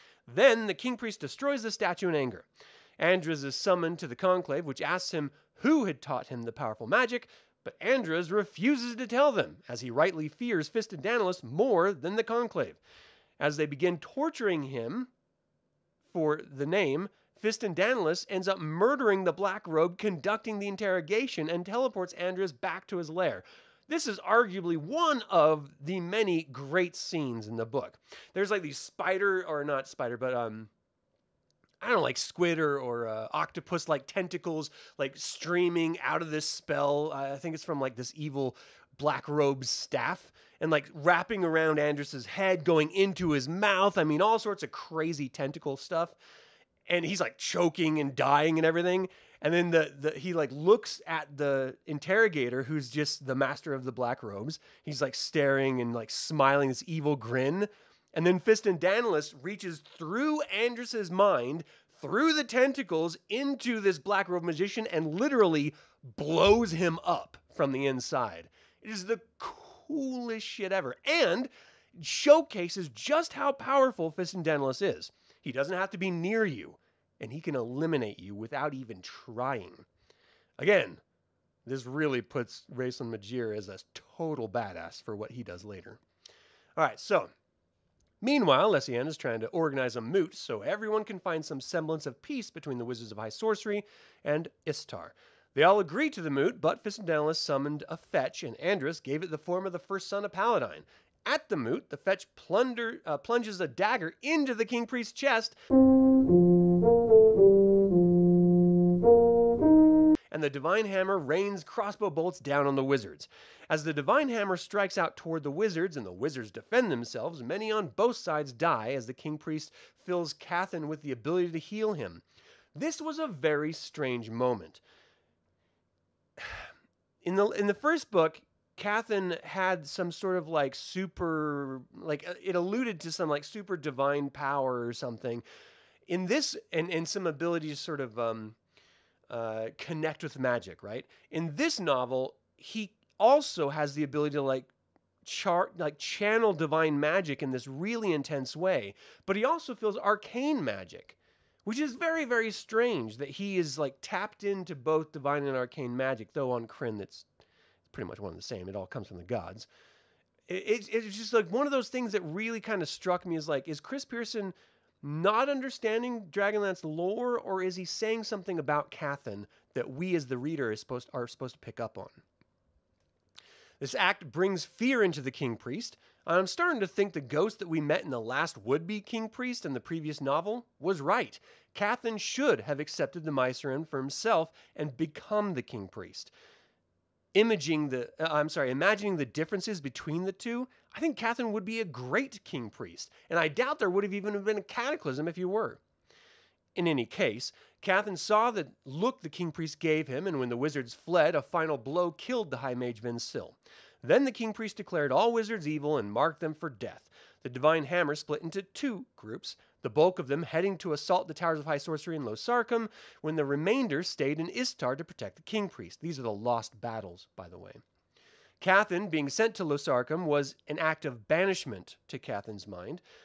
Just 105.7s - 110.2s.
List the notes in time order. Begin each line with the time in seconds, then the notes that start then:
105.70 C4
106.28 F3
106.81 A#3
107.07 A3
107.36 G3
107.90 F3
109.02 A#3
109.61 D#4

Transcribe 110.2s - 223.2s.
and the divine hammer rains crossbow bolts down on the wizards. As the divine hammer strikes out toward the wizards, and the wizards defend themselves, many on both sides die as the king priest fills Cathan with the ability to heal him. This was a very strange moment. In the in the first book, Cathan had some sort of like super like uh, it alluded to some like super divine power or something. In this and, and some ability to sort of um, uh, connect with magic, right? In this novel, he also has the ability to like chart like channel divine magic in this really intense way, but he also feels arcane magic, which is very very strange that he is like tapped into both divine and arcane magic. Though on Krynn, that's pretty much one and the same. It all comes from the gods. It, it, it's just like one of those things that really kind of struck me is like, is Chris Pierson not understanding Dragonlance lore, or is he saying something about Cathan that we as the reader is supposed are supposed to pick up on? This act brings fear into the king priest. I'm starting to think the ghost that we met in the last would be king priest in the previous novel was right. Cathan should have accepted the Miceram for himself and become the king priest. Imaging the, uh, I'm sorry, imagining the differences between the two, I think Cathan would be a great king priest, and I doubt there would have even been a cataclysm if you were. In any case, Cathan saw the look the king priest gave him, and when the wizards fled, a final blow killed the high mage Vensil. Then the king priest declared all wizards evil and marked them for death. The divine hammer split into two groups, the bulk of them heading to assault the towers of high sorcery in Losarcum, when the remainder stayed in Istar to protect the king priest. These are the lost battles, by the way. Cathan being sent to Losarcum was an act of banishment to Cathan's mind,